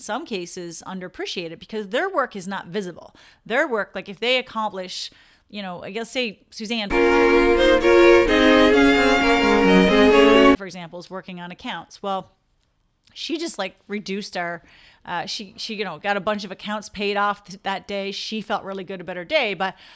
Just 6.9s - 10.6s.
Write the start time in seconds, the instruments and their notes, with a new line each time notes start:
6.90 cello A#3, viola C#4, violin F4 A#4
7.57 viola D#4, violin C5
7.81 viola F4, violin A#4 C#5
8.26 cello C4, viola D#4, violin G#4 D#5
8.72 cello C#4, viola C#4, violin F5
8.96 cello C4
9.20 cello A#3, violin A#4
9.41 cello G#3
9.64 cello F#3, violin D#5
9.88 cello G#3, viola C4, violin G#4
10.09 cello A3, viola C#4, violin C#5
10.34 violin F#4